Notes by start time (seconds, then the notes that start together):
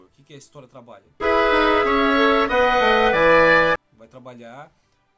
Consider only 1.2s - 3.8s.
1.20 E4 G#4 B4 E5
1.51 D#4
1.84 C#4 C#5
2.15 A4
2.48 B3 B4 D#5 F#5
2.79 A3
3.12 E3 D5 G#5